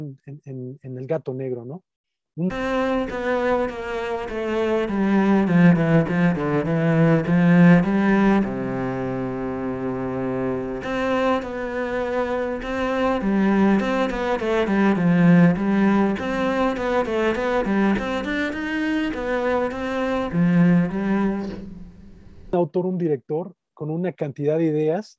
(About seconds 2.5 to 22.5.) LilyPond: \new Staff \with { instrumentName = "cello" } { \time 4/4 \tempo 4 = 101 c'4 b4 ais4 a4 | g4 f8 e8 f8 d8 e4 | f4 g4 c2~ | c2 c'4 b4~ |
b4 c'4 g4 c'8 b8 | a8 g8 f4 g4 c'4 | b8 a8 b8 g8 c'8 d'8 dis'4 | b4 c'4 f4 g4 | }